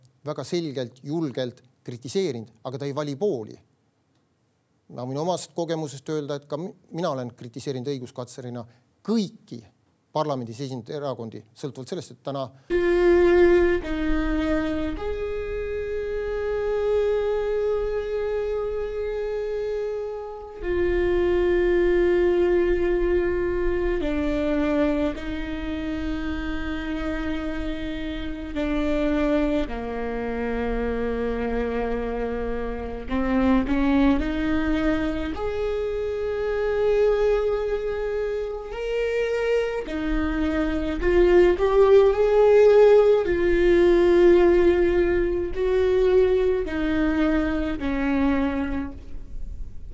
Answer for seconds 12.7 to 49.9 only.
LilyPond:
\new Staff \with { instrumentName = "viola" } { \time 4/4 \tempo 4 = 53 f'4 dis'4 gis'2~ | gis'2. f'4~ | f'2 d'4 dis'4~ | dis'2 d'4 ais4~ |
ais2 c'8 cis'8 dis'4 | gis'2. ais'4 | dis'4 f'8 g'8 gis'4 f'4~ | f'4 fis'4 dis'4 cis'4 | }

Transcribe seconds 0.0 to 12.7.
väga selgelt, julgelt kritiseerinud, aga ta ei vali pooli. ma võin omast kogemusest öelda, et ka mina olen kritiseerinud õiguskantslerina kõiki parlamendis esindatud erakondi, sõltuvalt sellest, et täna